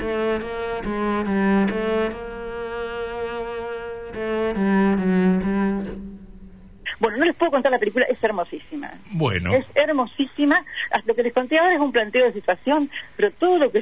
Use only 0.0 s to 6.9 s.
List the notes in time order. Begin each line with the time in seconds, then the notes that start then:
0.00 A3
0.40 A#3
0.85 G#3
1.25 G3
1.70 A3
2.11 A#3
4.14 A3
4.55 G3
4.97 F#3
5.43 G3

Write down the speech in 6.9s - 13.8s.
Bueno, no les puedo contar la película, es hermosísima. Bueno, Es hermosísima. Hasta Lo que les conté ahora es un planteo de situación, pero todo lo que